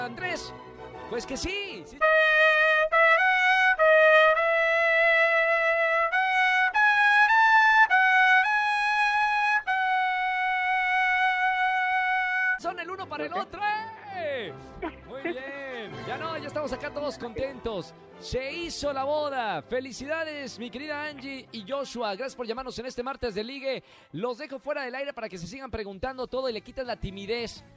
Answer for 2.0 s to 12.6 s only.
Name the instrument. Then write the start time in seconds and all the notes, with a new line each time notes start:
trumpet
2.00 D#5
2.91 E5
3.17 F#5
3.78 D#5
4.35 E5
6.11 F#5
6.73 G#5
7.28 A5
7.89 F#5
8.43 G#5
9.66 F#5